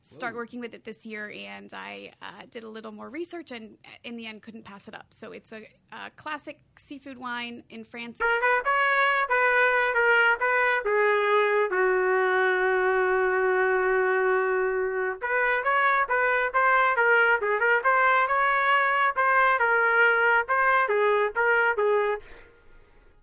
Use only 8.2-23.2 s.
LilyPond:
\new Staff \with { instrumentName = "trumpet" } { \time 4/4 \tempo 4 = 137 ais'8 b'8 cis''4. b'4. | ais'4 b'4 gis'2 | fis'1~ | fis'1 |
b'4 cis''4 b'4 c''4 | ais'4 gis'8 ais'8 c''4 cis''4~ | cis''4 c''4 ais'2 | c''4 gis'4 ais'4 gis'4 | }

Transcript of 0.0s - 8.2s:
start working with it this year, and I uh, did a little more research, and in the end couldn't pass it up. So it's a, a classic seafood wine in France.